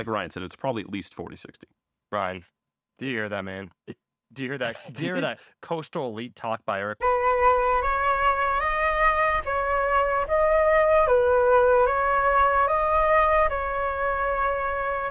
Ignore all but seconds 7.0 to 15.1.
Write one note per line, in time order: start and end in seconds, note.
7.00 7.81 B4
7.82 8.60 C#5
8.60 9.41 D#5
9.45 10.26 C#5
10.27 11.07 D#5
11.07 11.86 B4
11.86 12.67 C#5
12.68 13.49 D#5
13.49 15.10 C#5